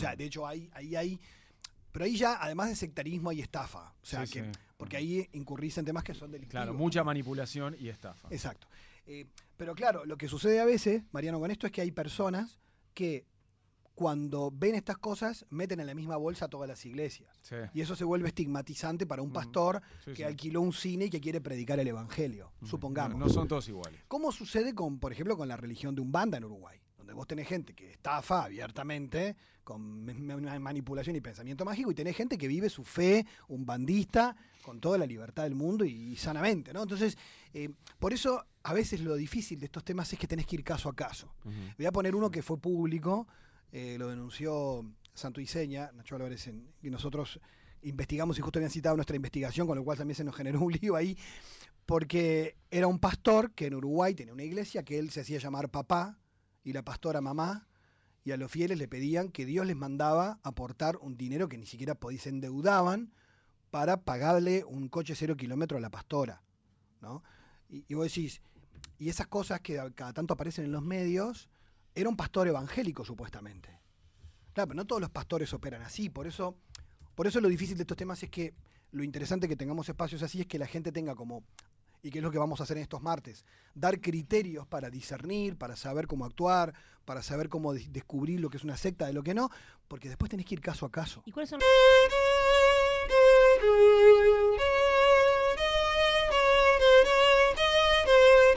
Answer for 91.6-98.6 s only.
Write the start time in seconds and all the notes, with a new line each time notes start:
91.60 C5
92.09 C#5
93.09 C5
93.60 G#4
94.58 C#5
95.56 D#5
96.30 C#5
96.79 C5
97.04 C#5
97.56 D#5
98.05 C5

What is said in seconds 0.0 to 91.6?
sea, de hecho, ahí, ahí hay. Pero ahí ya, además de sectarismo, hay estafa. O sea, Sí, que. sí. Porque ahí incurrís en temas que son delictivos. Claro, mucha manipulación y estafa. Exacto. Eh, pero claro, lo que sucede a veces, Mariano, con esto es que hay personas que cuando ven estas cosas meten en la misma bolsa a todas las iglesias. Sí. Y eso se vuelve estigmatizante para un pastor Sí, que sí. alquiló un cine y que quiere predicar el evangelio, supongamos. No, no son todos iguales. ¿Cómo sucede con, por ejemplo, con la religión de Umbanda en Uruguay? Donde vos tenés gente que estafa abiertamente con manipulación y pensamiento mágico y tenés gente que vive su fe umbandista con toda la libertad del mundo y, sanamente, ¿no? Entonces, eh, por eso a veces lo difícil de estos temas es que tenés que ir caso a caso. Voy a poner uno que fue público, eh, lo denunció Santo Iseña, Nacho Álvarez, y nosotros investigamos y justo habían citado nuestra investigación, con lo cual también se nos generó un lío ahí, porque era un pastor que en Uruguay tenía una iglesia que él se hacía llamar papá y la pastora mamá, y a los fieles le pedían que Dios les mandaba aportar un dinero que ni siquiera se endeudaban para pagarle un coche cero kilómetro a la pastora, ¿no? Y, y vos decís, y esas cosas que cada tanto aparecen en los medios, era un pastor evangélico supuestamente. Claro, pero no todos los pastores operan así, por eso, por eso lo difícil de estos temas es que lo interesante que tengamos espacios así es que la gente tenga como, y que es lo que vamos a hacer en estos martes, dar criterios para discernir, para saber cómo actuar, para saber cómo de- descubrir lo que es una secta de lo que no, porque después tenés que ir caso a caso. ¿Y cuáles son